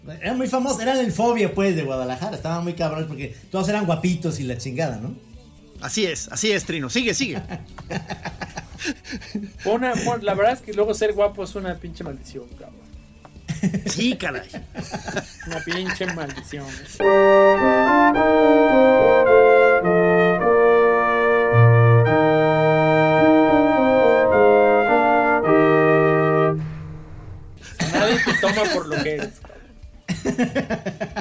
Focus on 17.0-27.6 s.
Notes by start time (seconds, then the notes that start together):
17.00 G3 G4 D5 A#5
17.56 C4 D#5 A5
17.85 D4 F4 F5
18.14 D#4 A#4 G5
18.40 D4
18.70 C4 C5
18.99 A#3
19.25 A3 F4 F5
19.81 F3 A4 D#5
20.37 A#3 A#4 D5
21.52 A#2
22.04 D#3 D#4 G5
23.18 D#4
23.49 D4
23.75 C4 C5
24.01 A#3
24.30 G#3 F5
24.87 A#3 D4 A#4
25.42 D#3 G4 D#5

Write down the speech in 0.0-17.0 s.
eran muy famosos, eran el fobia pues de Guadalajara, estaban muy cabrones porque todos eran guapitos y la chingada, ¿no? Así es, así es, Trino. Sigue, sigue. Una- bueno, la verdad es que luego ser guapo es una pinche maldición, cabrón. Sí, caray. Una pinche maldición.